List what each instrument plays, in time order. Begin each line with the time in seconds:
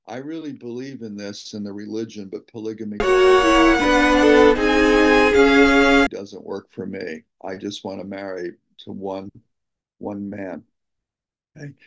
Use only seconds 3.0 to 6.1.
3.00 cello A#3, viola F#4, violin C#5 F#5
3.42 viola E4
3.79 cello B3, viola D4, violin B4
4.21 violin A4
4.54 cello C4, viola D#4, violin G#4 G#5
5.33 viola C#4, cello C#4, violin F5